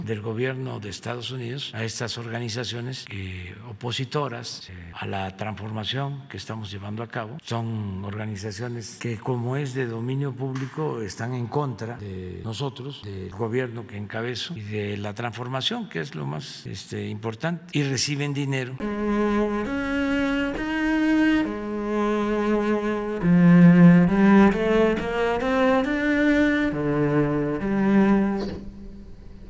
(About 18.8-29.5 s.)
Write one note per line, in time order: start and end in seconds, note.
18.80 19.65 G#3
19.65 20.53 C#4
20.57 21.44 D#4
21.44 23.21 G#3
23.22 24.07 F3
24.07 24.52 G3
24.52 24.96 A3
24.99 25.40 A#3
25.40 25.84 C4
25.84 26.72 D4
26.72 27.60 D3
27.60 28.48 G3